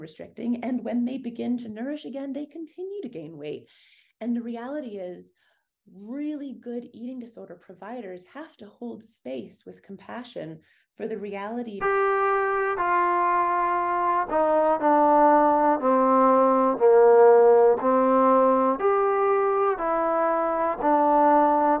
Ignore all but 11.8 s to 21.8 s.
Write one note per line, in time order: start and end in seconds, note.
11.80 12.77 G4
12.77 14.27 F4
14.30 14.80 D#4
14.80 15.80 D4
15.80 16.77 C4
16.77 17.77 A#3
17.80 18.79 C4
18.79 19.78 G4
19.78 20.78 E4
20.81 21.80 D4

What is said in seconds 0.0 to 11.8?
restricting and when they begin to nourish again they continue to gain weight and the reality is really good eating disorder providers have to hold space with compassion for the reality